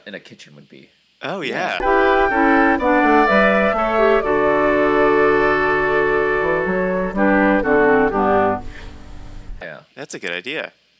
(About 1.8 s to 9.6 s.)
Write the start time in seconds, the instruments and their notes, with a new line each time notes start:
1.80 bassoon E4, clarinet G4, oboe B4, flute G5
2.29 bassoon C#4, clarinet E4, oboe A4
2.78 bassoon B3, clarinet D4, oboe D5, flute F#5
3.02 bassoon A3
3.26 bassoon G3, clarinet B4, flute E5
3.72 bassoon A3, clarinet A4, oboe C#5
3.98 clarinet G4
4.21 bassoon D3, clarinet F#4, oboe A4, flute D5
6.41 bassoon E3
6.65 bassoon F#3, flute C#5
7.13 bassoon G3, clarinet D4, oboe G4, flute B4
7.62 bassoon D3, clarinet C4, oboe F#4, flute A4
7.75 clarinet B3
7.85 clarinet C4
8.10 bassoon G2, clarinet B3, oboe D4, flute G4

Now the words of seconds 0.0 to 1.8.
in a kitchen would be. Oh, yeah.